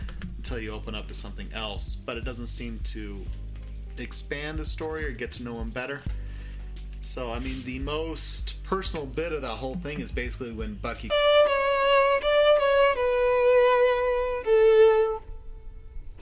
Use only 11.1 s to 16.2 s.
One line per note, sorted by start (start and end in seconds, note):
11.10 11.46 D5
11.46 12.20 C#5
12.22 12.58 D5
12.58 12.95 C#5
12.95 14.43 B4
14.44 15.18 A4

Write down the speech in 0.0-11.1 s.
until you open up to something else but it doesn't seem to expand the story or get to know him better so I mean the most personal bit of that whole thing is basically when Bucky